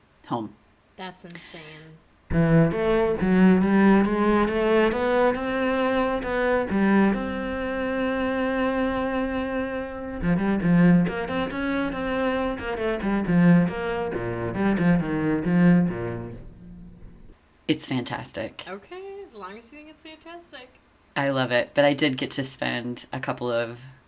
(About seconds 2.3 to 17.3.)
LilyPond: \new Staff \with { instrumentName = "cello" } { \time 4/4 \tempo 4 = 137 e4 a4 fis4 g4 | gis4 a4 b4 c'4~ | c'4 b4 g4 c'4~ | c'1~ |
c'2 f8 g8 f4 | ais8 c'8 cis'4 c'4. ais8 | a8 g8 f4 ais4 ais,4 | g8 f8 dis4 f4 ais,4 | }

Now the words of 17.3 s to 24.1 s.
It's fantastic. Okay, as long as you think it's fantastic. I love it. But I did get to spend a couple of,